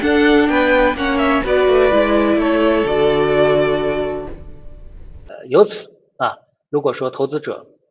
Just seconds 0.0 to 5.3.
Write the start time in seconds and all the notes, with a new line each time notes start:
0.00 D4 A4 F#5
0.47 B3 B4 G5
0.94 A#3 C#4 C#5 F#5
1.18 E5
1.43 B3 F#4 B4 D5
1.67 A3
1.91 G#3 E4
2.36 A3 A4 C#5
2.84 D3 F#4 D5